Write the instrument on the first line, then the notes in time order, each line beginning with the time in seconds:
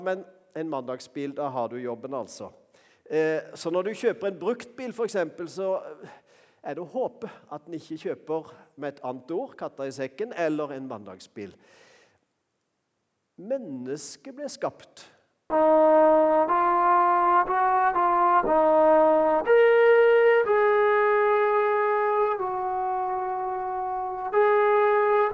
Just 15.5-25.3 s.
trombone
15.50 D#4
16.47 F4
17.47 F#4
17.94 F4
18.46 D#4
19.46 A#4
20.45 G#4
22.39 F#4
24.32 G#4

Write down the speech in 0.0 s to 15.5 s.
Men en mandagsbil, da har du jobben, altså. Eh, så når du kjøper en bruktbil, f.eks., så er det å håpe at den ikke kjøper med et annet ord, 'katta i sekken', eller en mandagsbil. Mennesket ble skapt,